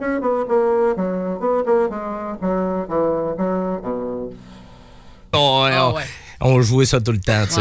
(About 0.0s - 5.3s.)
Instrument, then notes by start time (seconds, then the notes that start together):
bassoon
0.00 C#4
0.21 B3
0.48 A#3
0.96 F#3
1.39 B3
1.65 A#3
1.89 G#3
2.41 F#3
2.88 E3
3.37 F#3
3.81 B2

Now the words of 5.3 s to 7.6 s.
ont, Ah ont- ouais. ont joué ça tout le temps, tu sais.